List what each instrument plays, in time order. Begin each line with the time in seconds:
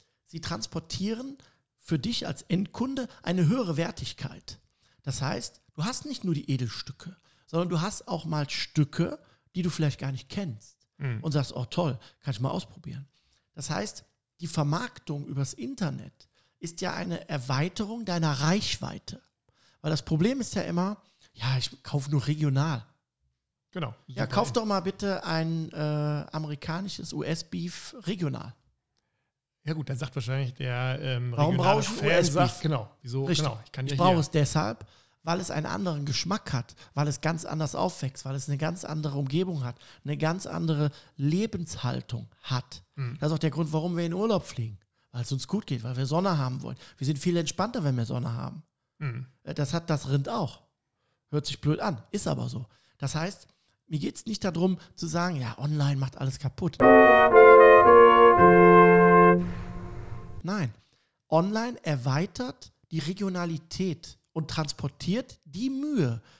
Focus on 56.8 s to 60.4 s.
56.80 tuba C4, trombone F#4, horn A4, trumpet D#5
57.05 tuba A#3, horn A#4
57.31 tuba A3, trombone F4, horn C5, trumpet F5
57.59 trumpet D#5
57.84 tuba A#3, horn A#4, trumpet C#5
58.37 tuba F3, horn A4, trumpet C5